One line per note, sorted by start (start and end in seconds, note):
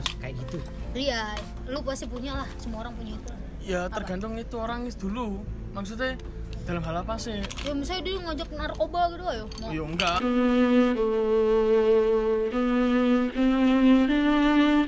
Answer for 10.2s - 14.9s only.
10.20 10.95 B3
10.95 12.51 A3
12.51 13.29 B3
13.35 14.08 C4
14.08 14.86 D4